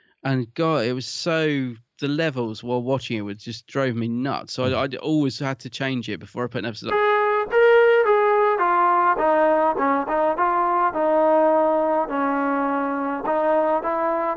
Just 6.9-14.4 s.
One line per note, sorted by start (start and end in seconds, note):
6.90 7.47 G#4
7.51 8.05 A#4
8.05 8.59 G#4
8.59 9.16 F4
9.18 9.76 D#4
9.78 10.07 C#4
10.08 10.37 D#4
10.37 10.93 F4
10.93 12.08 D#4
12.08 13.23 C#4
13.26 13.82 D#4
13.82 14.37 E4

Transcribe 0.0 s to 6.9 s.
and God, it was so the levels while watching it was just drove me nuts. So I, mm. I'd always had to change it before I put an episode.